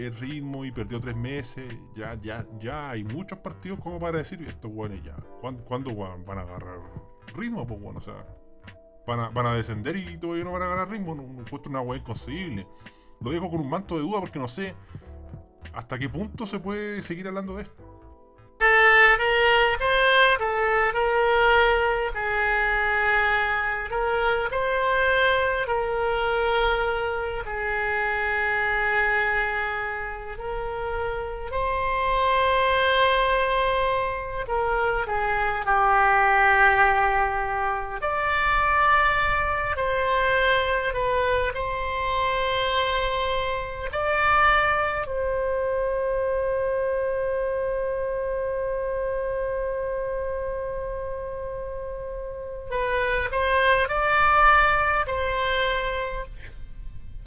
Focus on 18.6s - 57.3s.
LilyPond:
\new Staff \with { instrumentName = "oboe" } { \time 4/4 \tempo 4 = 51 a'8 ais'8 c''8 a'8 ais'4 gis'4~ | gis'8 ais'8 c''4 ais'4. gis'8~ | gis'2 ais'4 c''4~ | c''4. ais'8 gis'8 g'4.~ |
g'8 d''4. c''4 b'8 c''8~ | c''4. d''4 c''4.~ | c''1~ | c''4 b'8 c''8 d''4 c''4 | }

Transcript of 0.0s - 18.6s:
el ritmo y perdió tres meses, ya, ya, ya hay muchos partidos como para decir, esto bueno ya, ¿cuándo, van a agarrar ritmo? Pues bueno, o sea, van a, descender y todavía no van a ganar ritmo. No, no puesto una hueá inconcebible. Lo dejo con un manto de duda porque no sé hasta qué punto se puede seguir hablando de esto.